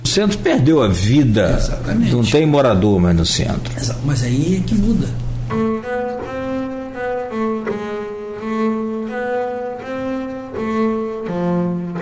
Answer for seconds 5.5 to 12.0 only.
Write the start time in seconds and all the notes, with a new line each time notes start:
5.50 A3
5.83 B3
6.25 C4
6.94 B3
7.30 A3
7.68 G#3
8.39 A3
9.08 B3
9.82 C4
10.57 A3
11.27 F3